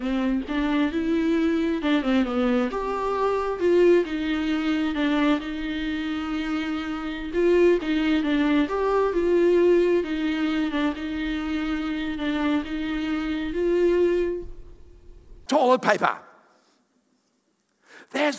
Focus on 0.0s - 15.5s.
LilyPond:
\new Staff \with { instrumentName = "viola" } { \time 4/4 \tempo 4 = 133 c'4 d'4 e'2 | d'8 c'8 b4 g'2 | f'4 dis'2 d'4 | dis'1~ |
dis'16 f'4 dis'4 d'4 g'8.~ | g'16 f'2 dis'4. d'16~ | d'16 dis'2~ dis'8. d'4 | dis'2 f'2 | }